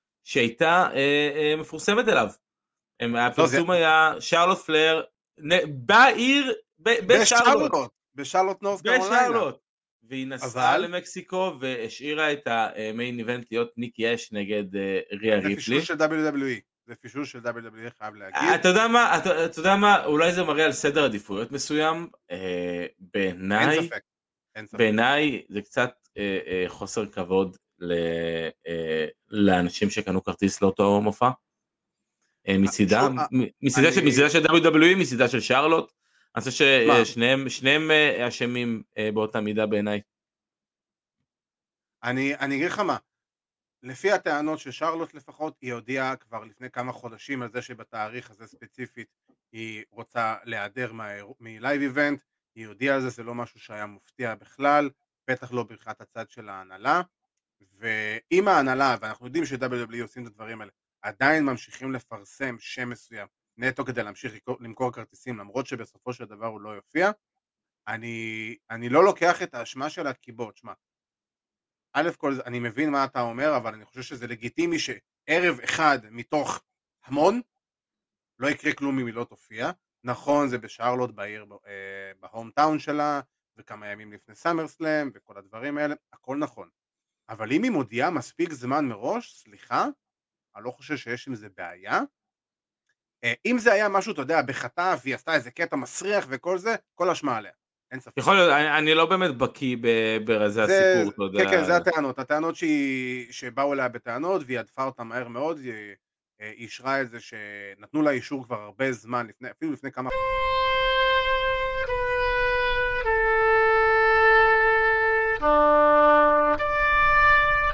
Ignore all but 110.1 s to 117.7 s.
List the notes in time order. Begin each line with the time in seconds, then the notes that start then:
110.10 C5
111.88 B4
113.04 A4
115.40 D4
116.58 D5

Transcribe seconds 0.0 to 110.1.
שהייתה אה, מפורסמת אליו. הפרסום היה שרלוט פלייר בעיר, בשרלוט. בשרלוט נורת' קרוליינה. והיא נסעה אבל... למקסיקו והשאירה את ה main event להיות ניקי אש נגד ריה ריפלי. זה של WWE. זה פישול של WWE חייב להגיד. אתה יודע מה, אתה, אתה יודע מה, אולי זה מראה על סדר עדיפויות מסוים, אה, בעיניי, אין ספק, אין ספק. בעיניי זה קצת אה, אה, חוסר כבוד ל, אה, לאנשים שקנו כרטיס לאותו מופע. אה, מצידם, אה, מצידה אני... של, מצידה של WWE, מצידה של שרלוט, אני חושב ששניהם שניהם אה, אשמים אה, באותה מידה בעיניי. אני, אני אגיד לך מה, לפי הטענות של שרלוט לפחות, היא הודיעה כבר לפני כמה חודשים על זה שבתאריך הזה ספציפית היא רוצה להיעדר מלייב איבנט, היא הודיעה על זה, זה לא משהו שהיה מופתיע בכלל, בטח לא ברכת הצד של ההנהלה, ואם ההנהלה, ואנחנו יודעים ש-WWE עושים את הדברים האלה, עדיין ממשיכים לפרסם שם מסוים נטו כדי להמשיך למכור כרטיסים למרות שבסופו של דבר הוא לא יופיע, אני, אני לא לוקח את האשמה שלה כי בוא, תשמע, א' כל אני מבין מה אתה אומר, אבל אני חושב שזה לגיטימי שערב אחד מתוך המון, לא יקרה כלום אם היא לא תופיע. נכון, זה בשרלוט בעיר, אה, בהום טאון שלה, וכמה ימים לפני סאמר סלאם, וכל הדברים האלה, הכל נכון. אבל אם היא מודיעה מספיק זמן מראש, סליחה, אני לא חושב שיש עם זה בעיה. אה, אם זה היה משהו, אתה יודע, בחטף, והיא עשתה איזה קטע מסריח וכל זה, כל אשמה עליה. אין ספק. יכול להיות, אני, אני לא באמת בקיא ברזי הסיפור, אתה יודע. כן, כן, זה הטענות. הטענות שהיא- שבאו אליה בטענות, והיא הדפה אותן מהר מאוד, היא אה, היא אישרה את זה שנתנו לה אישור כבר הרבה זמן, לפני, אפילו לפני כמה